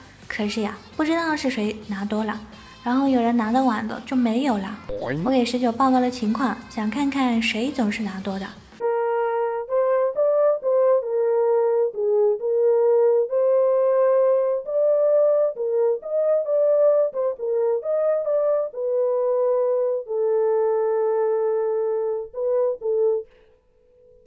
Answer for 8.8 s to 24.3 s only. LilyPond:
\new Staff \with { instrumentName = "horn" } { \time 4/4 \tempo 4 = 133 ais'2 c''4 d''4 | c''4 ais'2 gis'4 | ais'2 c''2~ | c''4 d''2 ais'4 |
dis''4 d''4. c''8 ais'4 | dis''4 d''4 b'2~ | b'4 a'2.~ | a'2 b'4 a'4 | }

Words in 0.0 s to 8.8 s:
可是呀，不知道是谁拿多了，然后有人拿的晚的就没有了。我给十九报告了情况，想看看谁总是拿多的。